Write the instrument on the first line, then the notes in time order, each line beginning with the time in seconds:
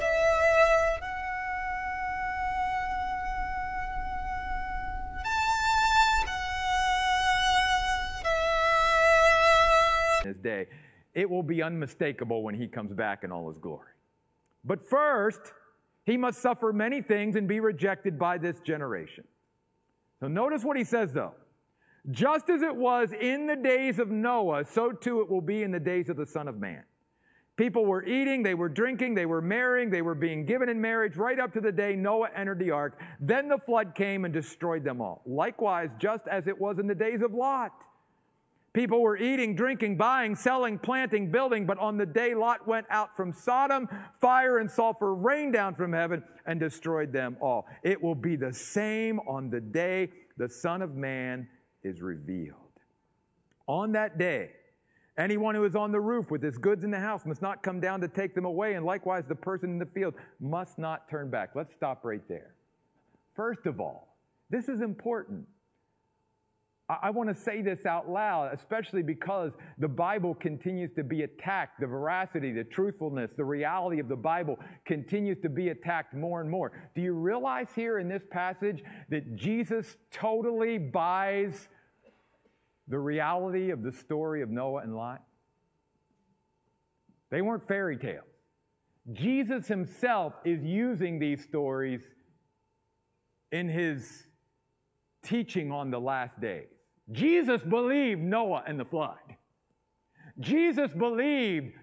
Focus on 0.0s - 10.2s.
violin
0.00 E5
1.00 F#5
5.24 A5
6.26 F#5
8.24 E5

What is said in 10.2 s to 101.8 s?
his day. It will be unmistakable when he comes back in all his glory. But first, he must suffer many things and be rejected by this generation. So notice what he says though. Just as it was in the days of Noah, so too it will be in the days of the Son of Man. People were eating, they were drinking, they were marrying, they were being given in marriage right up to the day Noah entered the ark. Then the flood came and destroyed them all. Likewise, just as it was in the days of Lot. People were eating, drinking, buying, selling, planting, building, but on the day Lot went out from Sodom, fire and sulfur rained down from heaven and destroyed them all. It will be the same on the day the Son of Man is revealed. On that day, anyone who is on the roof with his goods in the house must not come down to take them away, and likewise the person in the field must not turn back. Let's stop right there. First of all, this is important. I want to say this out loud, especially because the Bible continues to be attacked. The veracity, the truthfulness, the reality of the Bible continues to be attacked more and more. Do you realize here in this passage that Jesus totally buys the reality of the story of Noah and Lot? They weren't fairy tales. Jesus himself is using these stories in his teaching on the last days. Jesus believed Noah and the flood. Jesus believed